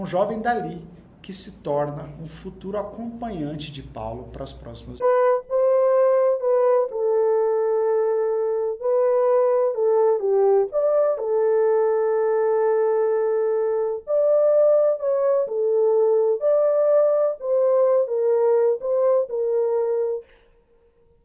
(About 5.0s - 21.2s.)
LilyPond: \new Staff \with { instrumentName = "horn" } { \time 4/4 \tempo 4 = 126 b'4 c''2 b'4 | a'1 | b'2 a'4 g'4 | d''4 a'2.~ |
a'2. d''4~ | d''4 cis''4 a'2 | d''2 c''4. ais'8~ | ais'4 c''4 ais'2 | }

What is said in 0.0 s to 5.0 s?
jovem dali que se torna um futuro acompanhante de Paulo para as próximas